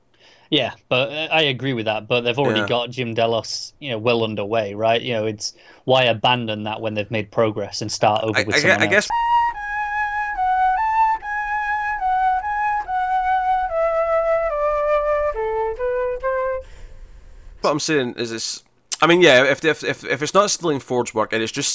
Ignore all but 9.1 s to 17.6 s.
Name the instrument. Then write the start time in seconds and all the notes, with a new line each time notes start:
flute
9.10 A#5
9.54 G#5
10.35 F#5
10.76 A5
11.21 G#5
11.98 F#5
12.41 G#5
12.86 F#5
13.69 E5
14.49 D5
15.34 A4
15.77 B4
16.21 C5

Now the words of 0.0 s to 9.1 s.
Yeah, but uh, I agree with that. But they've already Yeah. got Jim Delos, you know, well underway, right? You know, it's why abandon that when they've made progress and start over I, with I, I guess